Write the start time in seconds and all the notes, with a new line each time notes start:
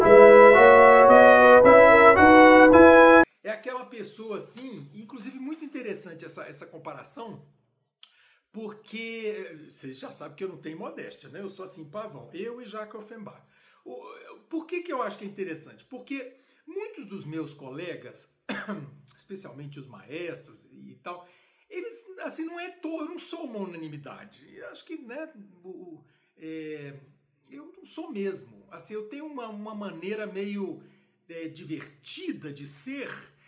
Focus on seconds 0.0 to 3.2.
0.00 G#3 E4 B4 E5
0.54 A#3 F#4 C#5
1.07 B3 D#5
1.39 B4
1.63 C#4 E4 E5
1.90 A#4
2.15 D#4 F#4 B4 F#5
2.72 E4 G#5